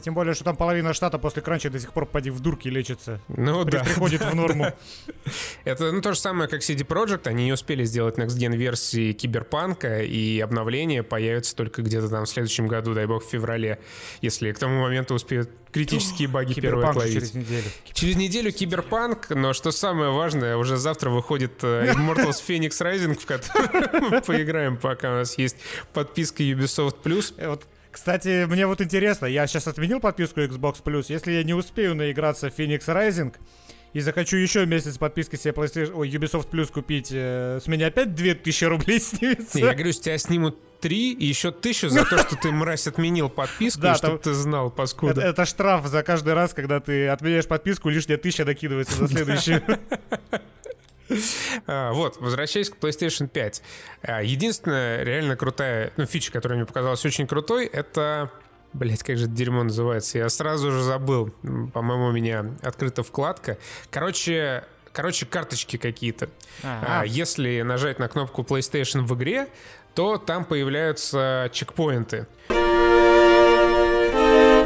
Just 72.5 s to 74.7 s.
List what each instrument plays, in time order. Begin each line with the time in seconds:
72.50 cello A#3, viola F4, violin A#4 D5
74.11 cello C4, viola D#4, violin A4 D#5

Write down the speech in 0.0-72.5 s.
Тем более, что там половина штата после кранча до сих пор поди в дурке лечится. Ну При, да. Приходит в норму. Это ну, то же самое, как CD Projekt, они не успели сделать Next Gen версии Киберпанка, и обновления появятся только где-то там в следующем году, дай бог, в феврале, если к тому моменту успеют критические баги первые отловить. через неделю. Через неделю Киберпанк, но что самое важное, уже завтра выходит Immortals Phoenix Rising, в который мы поиграем, пока у нас есть подписка Ubisoft Plus. Э, вот кстати, мне вот интересно, я сейчас отменил подписку Xbox Plus, если я не успею наиграться в Phoenix Rising и захочу еще месяц подписки себе PlayStation, ой, Ubisoft Plus купить, э, с меня опять 2000 рублей снимется? Не, я говорю, с тебя снимут три и еще тысячу за то, что ты, мразь, отменил подписку, да, чтобы ты знал, паскуда. Это, это штраф за каждый раз, когда ты отменяешь подписку, лишняя тысяча докидывается за следующую. А, вот, возвращаясь к PlayStation 5. А, единственная реально крутая ну, фича, которая мне показалась очень крутой, это Блять, как же это дерьмо называется? Я сразу же забыл. По-моему, у меня открыта вкладка. Короче, короче, карточки какие-то. А, если нажать на кнопку PlayStation в игре, то там появляются чекпоинты.